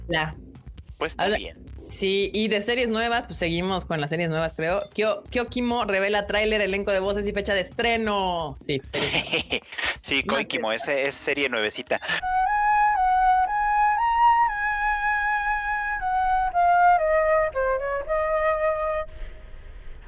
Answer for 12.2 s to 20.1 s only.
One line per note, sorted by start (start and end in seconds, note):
12.20 12.45 F#5
12.45 12.95 G#5
12.95 13.46 F#5
13.46 13.97 G#5
13.97 14.48 A#5
14.48 15.99 G#5
15.99 16.50 F#5
16.52 16.98 F5
16.98 17.49 D#5
17.54 17.78 C5
17.78 18.04 C#5
18.06 19.08 D#5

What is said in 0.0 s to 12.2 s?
Ya. Pues está Habla- bien. Sí, y de series nuevas, pues seguimos con las series nuevas, creo. Kyo, Kyokimo revela tráiler, elenco de voces y fecha de estreno. Sí, sí, Koikimo, esa es serie nuevecita.